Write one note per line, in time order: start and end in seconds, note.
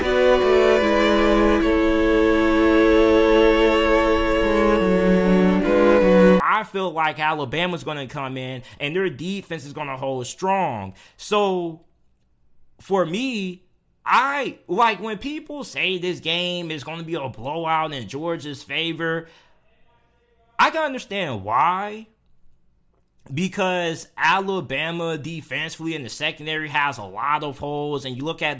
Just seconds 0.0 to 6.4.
0.00 0.41 B3
0.00 0.81 F#4
0.00 1.60 B4
0.00 1.61 D5
0.42 0.80 A3
0.80 1.60 G#3
0.80 5.21 E4
1.61 4.41 A3
1.61 5.61 A4
1.61 5.61 C#5
4.42 4.80 G#3
4.80 5.60 F#3
5.23 6.40 D4
5.61 6.01 G#3
5.61 6.01 F4
5.61 6.40 B4
6.01 6.40 F#3
6.01 6.40 F#4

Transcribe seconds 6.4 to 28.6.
I feel like Alabama's going to come in and their defense is going to hold strong. So for me, I like when people say this game is going to be a blowout in Georgia's favor. I can understand why because Alabama defensively in the secondary has a lot of holes, and you look at